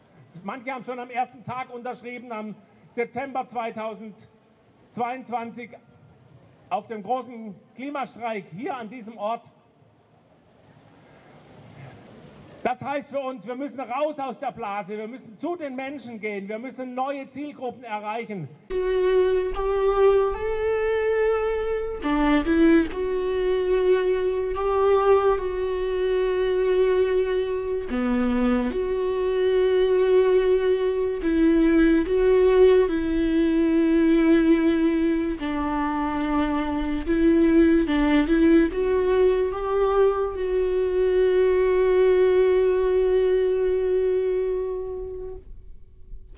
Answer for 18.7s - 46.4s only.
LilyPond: \new Staff \with { instrumentName = "viola" } { \time 4/4 \tempo 4 = 72 fis'4 g'4 a'2 | d'8 e'8 fis'2 g'4 | fis'2. b4 | fis'2. e'4 |
fis'4 e'2. | d'2 e'4 d'8 e'8 | fis'4 g'4 fis'2~ | fis'1 | }